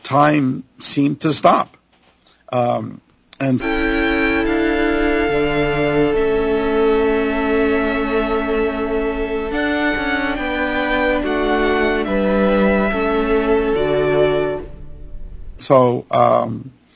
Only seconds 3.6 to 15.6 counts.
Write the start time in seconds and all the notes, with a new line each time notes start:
3.60 C#4 E4 A4 G5
4.45 D4 F5
5.29 D3 D4
6.13 A3 C#4 E5
9.50 D4 F#5
9.96 C#4
10.36 B3 B4 G5
11.22 A3 F#4 F#5
12.04 G3 B4 E5
12.90 A3 C#4 A4
13.72 D3 F#4 D5